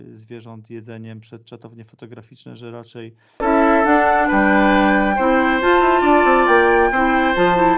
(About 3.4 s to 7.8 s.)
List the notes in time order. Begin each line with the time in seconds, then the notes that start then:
3.40 C#4 E4 A4 E5
3.84 D4 F#5
4.27 G3 B4 G5
5.15 C4 E4 C5
5.61 F4 A5
5.80 E4
6.01 D4 D5
6.24 C4
6.47 A#3 G5
6.90 C4 E4 C5
7.34 F3 F4 A5
7.55 E4